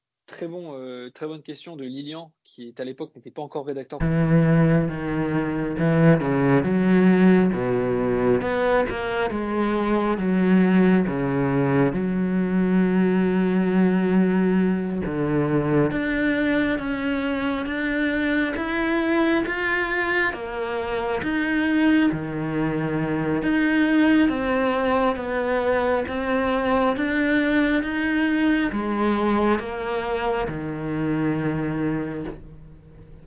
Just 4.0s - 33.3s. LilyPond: \new Staff \with { instrumentName = "cello" } { \time 4/4 \tempo 4 = 68 e4 dis4 e8 cis8 fis4 | b,4 b8 ais8 gis4 fis4 | cis4 fis2.~ | fis8 d4 d'4 cis'4 d'8~ |
d'8 e'4 f'4 ais4 dis'8~ | dis'8 dis4. dis'4 c'4 | b4 c'4 d'4 dis'4 | gis4 ais4 dis2 | }